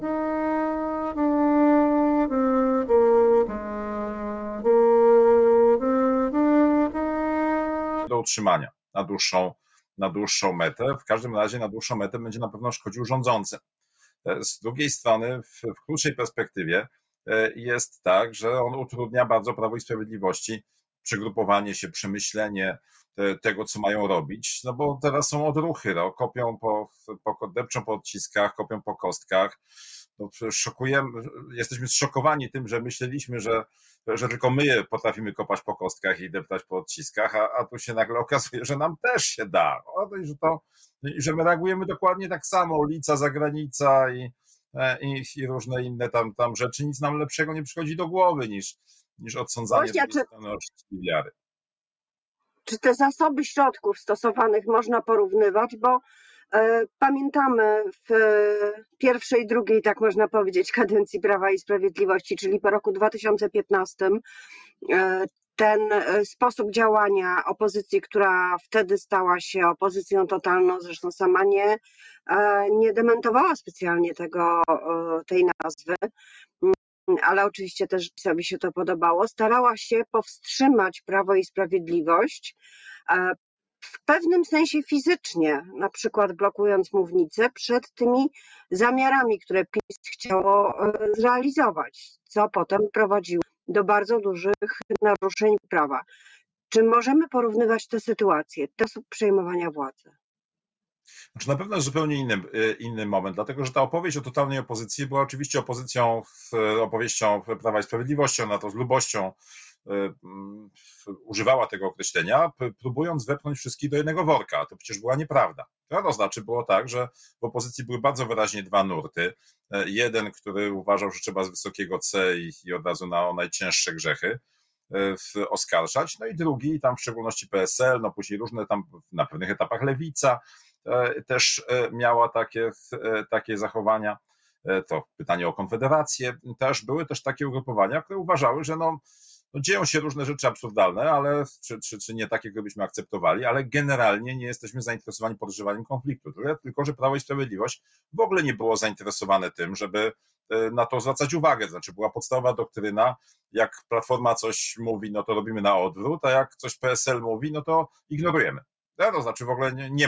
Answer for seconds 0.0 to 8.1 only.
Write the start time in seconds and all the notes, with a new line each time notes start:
0.00 D#4
1.15 D4
2.28 C4
2.87 A#3
3.47 G#3
4.63 A#3
5.78 C4
6.31 D4
6.92 D#4